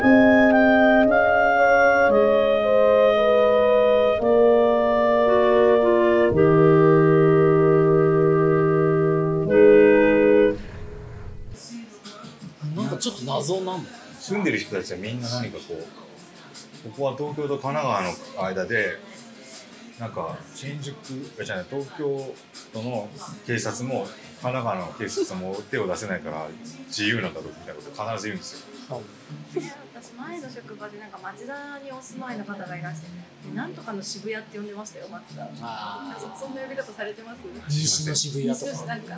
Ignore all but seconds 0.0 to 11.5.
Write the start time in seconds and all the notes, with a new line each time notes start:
0.00 C4 G#4 D#5 G#5
0.51 G5
1.05 C#4 F5
1.56 C#5
2.08 G#3 D#5
2.62 C5
3.16 B4
4.18 A#3 A#4 D5
5.24 F#4
5.82 F4
6.31 D#3 G4 D#5
9.45 G#3 D#4 G#4 B4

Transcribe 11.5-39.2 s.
なんかちょっと謎なんだよ住んでる人たちはみんな何かこうここは東京と神奈川の間でなんか新宿あじゃない東京都の警察も神奈川の警察も手を出せないから自由なんだろうみたいなこと必ず言うんですよ私前の職場でなんか町田にお住まいの方がいらしてでなんとかの渋谷って呼んでましたよ町田。ああそそんな呼び方されてます？西の渋谷となんか。